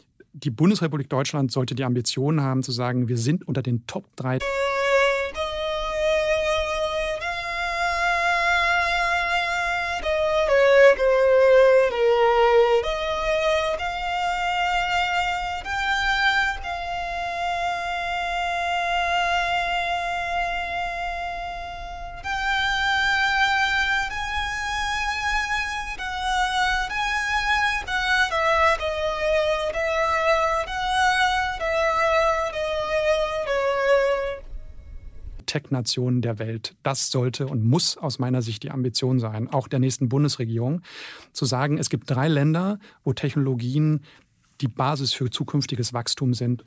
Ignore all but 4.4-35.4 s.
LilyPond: \new Staff \with { instrumentName = "violin" } { \time 4/4 \tempo 4 = 64 cis''4 dis''2 f''4~ | f''2 dis''8 cis''8 c''4 | ais'4 dis''4 f''2 | g''4 f''2.~ |
f''2. g''4~ | g''4 gis''2 fis''4 | gis''4 fis''8 e''8 dis''4 e''4 | fis''4 e''4 dis''4 cis''4 | }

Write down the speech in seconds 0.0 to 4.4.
die Bundesrepublik Deutschland sollte die Ambition haben zu sagen, wir sind unter den Top drei